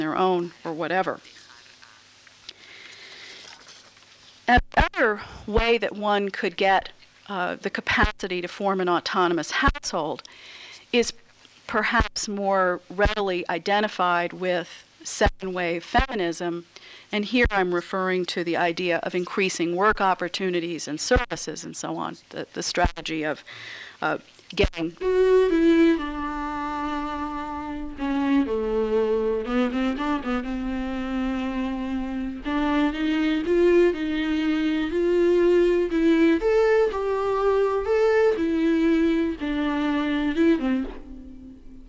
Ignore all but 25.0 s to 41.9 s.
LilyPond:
\new Staff \with { instrumentName = "viola" } { \time 4/4 \tempo 4 = 121 fis'4 e'4 d'2~ | d'2 cis'4 a4~ | a4 b8 c'8 d'8 b8 c'4~ | c'2. d'4 |
dis'4 f'4 dis'2 | f'2 e'4 a'4 | g'2 a'4 e'4~ | e'4 d'2 e'8 c'8 | }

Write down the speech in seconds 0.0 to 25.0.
their own or whatever. Another way that one could get uh, the capacity to form an autonomous household is perhaps more readily identified with second wave feminism. And here I'm referring to the idea of increasing work opportunities and services and so on, the, the strategy of uh, getting